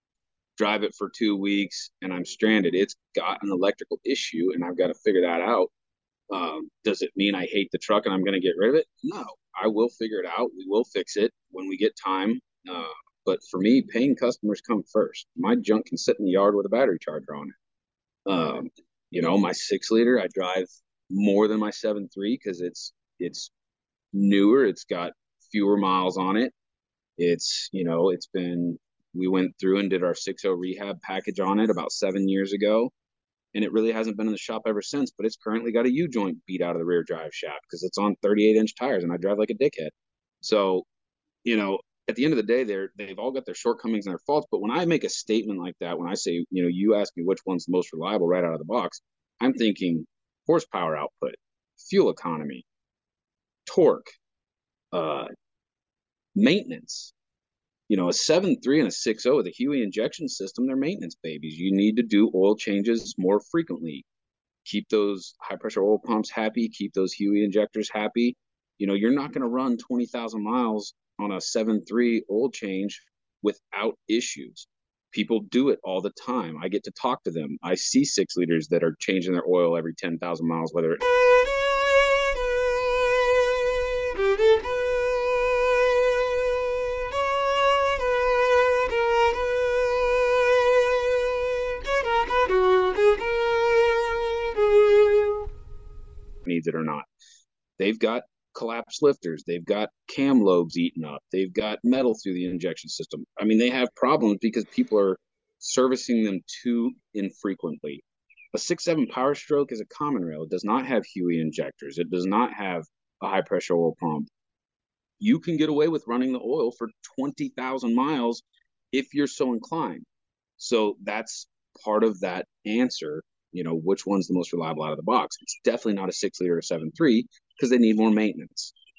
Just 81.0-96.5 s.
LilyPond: \new Staff \with { instrumentName = "violin" } { \time 4/4 \tempo 4 = 133 b'4 cis''2 b'4~ | b'2. g'8 a'8 | b'1~ | b'4. cis''2 b'8~ |
b'4. ais'4 b'4.~ | b'1 | cis''8 ais'8 b'8 fis'4 gis'8 ais'4~ | ais'2 gis'2 | }